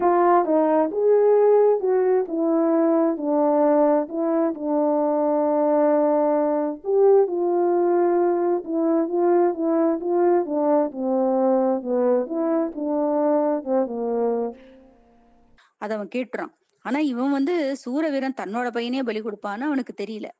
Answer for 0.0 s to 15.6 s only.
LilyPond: \new Staff \with { instrumentName = "horn" } { \time 4/4 \tempo 4 = 132 f'4 dis'4 gis'2 | fis'4 e'2 d'4~ | d'4 e'4 d'2~ | d'2. g'4 |
f'2. e'4 | f'4 e'4 f'4 d'4 | c'2 b4 e'4 | d'2 c'8 ais4. | }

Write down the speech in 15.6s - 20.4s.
அதை அவன் கேட்டுறான். ஆனா இவன் வந்து சூரவீரன் தன்னோட பையனே பலி கொடுப்பான்னு அவனுக்கு தெரியல.